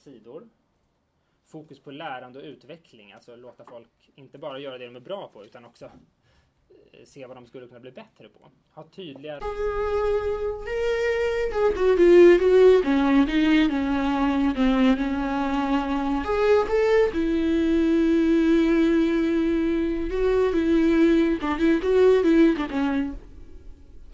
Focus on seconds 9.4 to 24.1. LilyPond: \new Staff \with { instrumentName = "viola" } { \time 4/4 \tempo 4 = 140 gis'2. ais'4~ | ais'4 gis'8 fis'8 f'4 fis'4 | cis'4 dis'4 cis'2 | c'4 cis'2. |
gis'4 a'4 e'2~ | e'1~ | e'4 fis'4 e'2 | d'8 e'8 fis'4 e'8. d'16 cis'4 | }